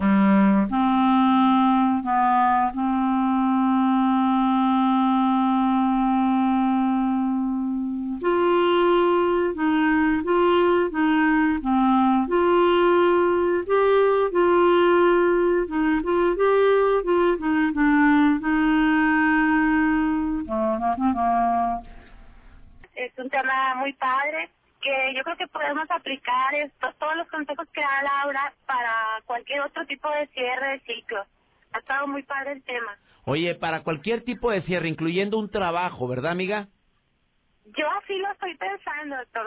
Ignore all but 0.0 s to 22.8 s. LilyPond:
\new Staff \with { instrumentName = "clarinet" } { \time 4/4 \tempo 4 = 88 g4 c'2 b4 | c'1~ | c'1 | f'2 dis'4 f'4 |
dis'4 c'4 f'2 | g'4 f'2 dis'8 f'8 | g'4 f'8 dis'8 d'4 dis'4~ | dis'2 a8 ais16 c'16 ais4 | }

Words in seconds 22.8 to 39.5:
Es un tema muy padre que yo creo que podemos aplicar esto, todos los consejos que da Laura para cualquier otro tipo de cierre de ciclo. Ha estado muy padre el tema. Oye, para cualquier tipo de cierre, incluyendo un trabajo, ¿verdad, amiga? Yo así lo estoy pensando, doctor.